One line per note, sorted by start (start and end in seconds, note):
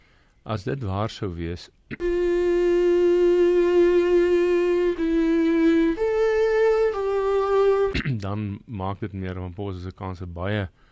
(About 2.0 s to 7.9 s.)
2.00 4.95 F4
4.97 5.96 E4
5.97 6.93 A4
6.93 7.92 G4